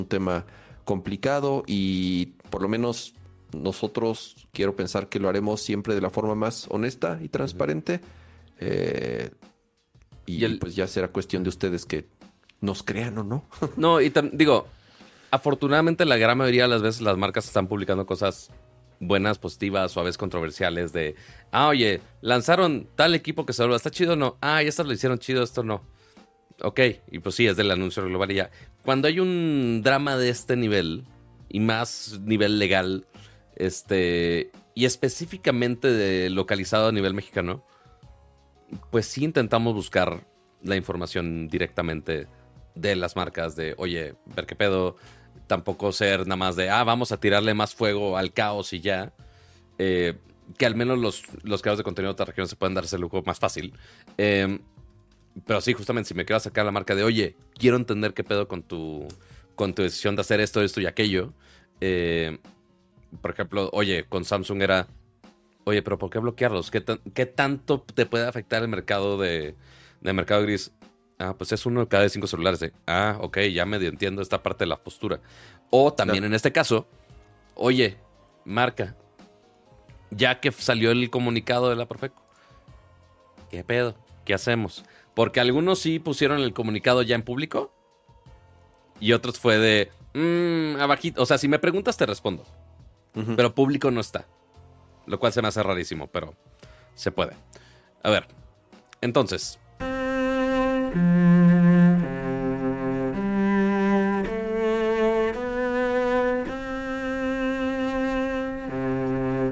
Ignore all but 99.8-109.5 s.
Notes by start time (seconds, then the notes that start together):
99.80 C4
100.93 F3
102.02 C3
103.13 G3
104.26 A3
105.34 B3
106.48 C4
108.68 C3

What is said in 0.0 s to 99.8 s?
tema complicado y por lo menos nosotros quiero pensar que lo haremos siempre de la forma más honesta y transparente. Eh, y, pues ya será cuestión de ustedes que nos crean o no. no, y digo, afortunadamente la gran mayoría de las veces las marcas están publicando cosas buenas, positivas o a veces controversiales de, ah, oye, lanzaron tal equipo que se está chido o no, ah, estas lo hicieron chido, esto no. Ok, y pues sí, es del anuncio global y ya. Cuando hay un drama de este nivel, y más nivel legal, este, y específicamente de localizado a nivel mexicano, pues sí intentamos buscar la información directamente de las marcas, de, oye, ver qué pedo, tampoco ser nada más de, ah, vamos a tirarle más fuego al caos y ya. Eh, que al menos los, los creadores de contenido de otra región se pueden darse el lujo más fácil. Em, pero sí, justamente si me quiero sacar la marca de, oye, quiero entender qué pedo con tu, con tu decisión de hacer esto, esto y aquello, eh, por ejemplo, oye, con Samsung era, oye, pero ¿por qué bloquearlos? ¿Qué, qué tanto te puede afectar el mercado de, de mercado gris? Ah, pues es uno de cada cinco celulares. ¿eh? Ah, ok, ya medio entiendo esta parte de la postura. O también en este caso, oye, marca, ya que salió el comunicado de la Profeco, ¿qué pedo? ¿Qué hacemos? Porque algunos sí pusieron el comunicado ya en público y otros fue de, mmm, abajito. O sea, si me preguntas te respondo. Pero público no está. Lo cual se me hace rarísimo, pero se puede. A ver, entonces,